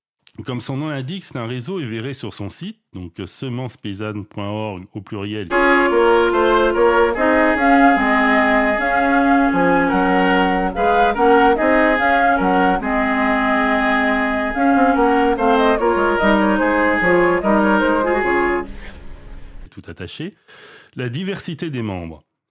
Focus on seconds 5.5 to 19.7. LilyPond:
<<
  \new Staff \with { instrumentName = "flute" } { \time 4/4 \tempo 4 = 146 cis''2 c''4 cis''4 | dis''4 f''4 dis''2 | f''4.~ f''16 gis''4 fis''4~ fis''16~ | fis''8. f''4 fis''4 dis''4 f''16~ |
f''8. fis''4 dis''2~ dis''16~ | dis''2 f''4 fis''4 | f''8 dis''8 cis''4 dis''8 cis''8 c''4 | cis''4 dis''8 cis''8 c''4 cis''4 | }
  \new Staff \with { instrumentName = "oboe" } { \time 4/4 gis'4 ais'4 c''4 ais'4 | gis'1~ | gis'2~ gis'8. ais'4~ ais'16~ | ais'8. b'4 ais'4 gis'4~ gis'16~ |
gis'8. ais'4 gis'2~ gis'16~ | gis'2. ais'4 | c''4 ais'2 gis'4~ | gis'4 ais'4. gis'4. | }
  \new Staff \with { instrumentName = "clarinet" } { \time 4/4 f'1 | dis'4 cis'4 c'2 | cis'1~ | cis'8. gis'4 cis'4 dis'4 cis'16~ |
cis'4.~ cis'16 c'2~ c'16~ | c'2 cis'2 | c'4 f'4 dis'2 | f'4 dis'4. f'16 fis'16 f'4 | }
  \new Staff \with { instrumentName = "bassoon" } { \time 4/4 cis'4 ais4 a4 ais4 | c'4 cis'4 gis2 | cis'4.~ cis'16 f4 fis4~ fis16~ | fis8. gis4 ais4 c'4 cis'16~ |
cis'8. fis4 gis2~ gis16~ | gis2 cis'8 c'8 ais4 | a4 ais8 gis8 g4 gis4 | f4 g4 gis4 cis4 | }
>>